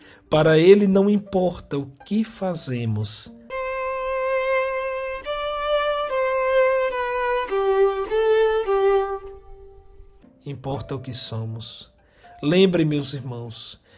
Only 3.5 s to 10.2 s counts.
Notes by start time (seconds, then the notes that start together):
3.50 C5
5.25 D5
6.09 C5
6.90 B4
7.49 G4
8.09 A4
8.65 G4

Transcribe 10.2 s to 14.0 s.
importa o que somos. Lembrem, meus irmãos,